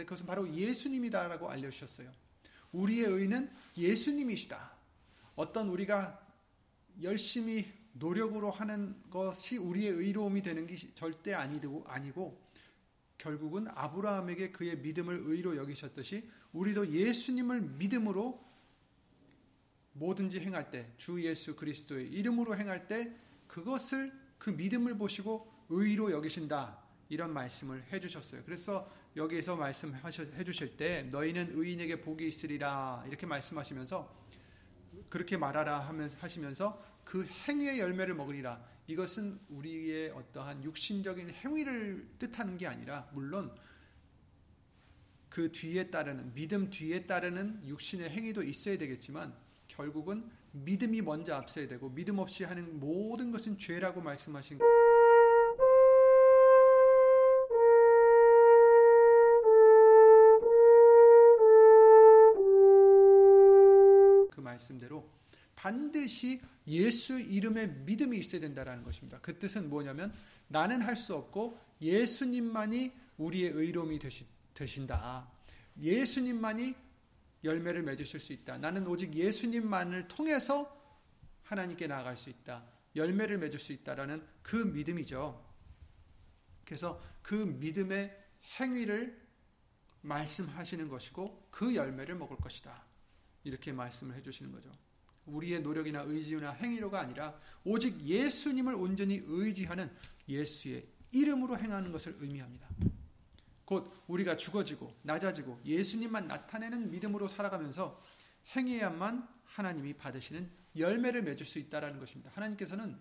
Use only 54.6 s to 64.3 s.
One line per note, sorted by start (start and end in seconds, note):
54.60 55.56 A#4
55.59 57.50 C5
57.50 59.43 A#4
59.43 60.39 A4
60.42 61.37 A#4
61.37 62.34 A4
62.35 64.28 G4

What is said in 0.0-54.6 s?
그것은 바로 예수님이다라고 알려주셨어요. 우리의 의는 예수님이시다. 어떤 우리가 열심히 노력으로 하는 것이 우리의 의로움이 되는 게 절대 아니고 결국은 아브라함에게 그의 믿음을 의로 여기셨듯이 우리도 예수님을 믿음으로 뭐든지 행할 때주 예수 그리스도의 이름으로 행할 때 그것을 그 믿음을 보시고 의로 여기신다 이런 말씀을 해주셨어요. 그래서 여기에서 말씀해 주실 때 너희는 의인에게 복이 있으리라 이렇게 말씀하시면서 그렇게 말하라 하시면서 그 행위의 열매를 먹으리라 이것은 우리의 어떠한 육신적인 행위를 뜻하는 게 아니라 물론 그 뒤에 따르는 믿음 뒤에 따르는 육신의 행위도 있어야 되겠지만 결국은 믿음이 먼저 앞서야 되고 믿음 없이 하는 모든 것은 죄라고 말씀하신